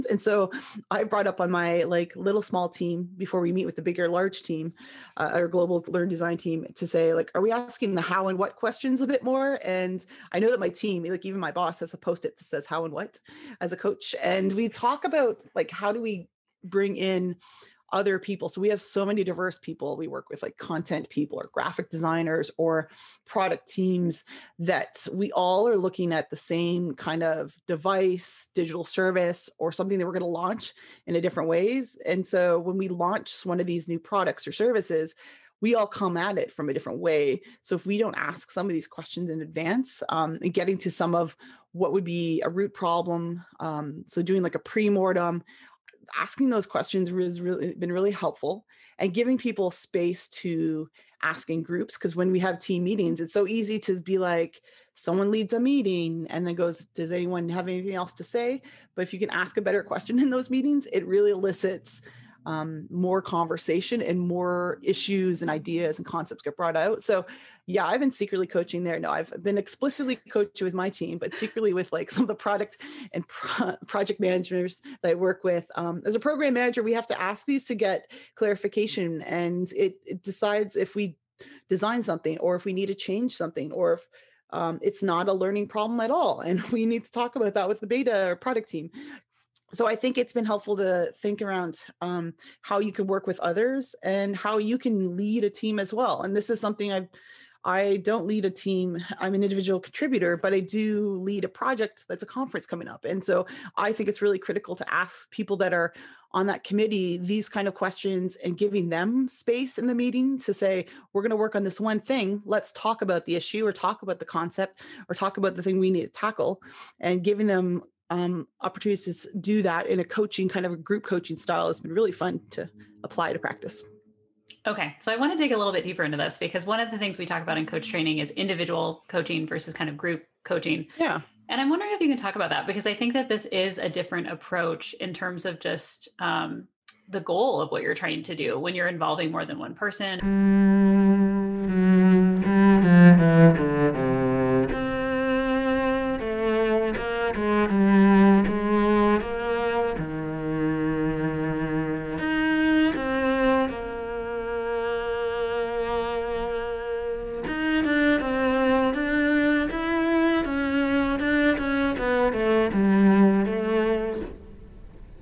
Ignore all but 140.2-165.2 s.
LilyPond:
\new Staff \with { instrumentName = "cello" } { \time 4/4 \tempo 4 = 80 g2 fis4 g8 f8 | e8 d8 c4 c'2 | a4 ais8 gis8 g4 gis4 | ais4 dis2. |
dis'4 c'4 ais2~ | ais2. dis'8 d'8 | c'4 d'4 e'4 cis'4 | d'8 cis'8 b8 a8 g4 a4 | }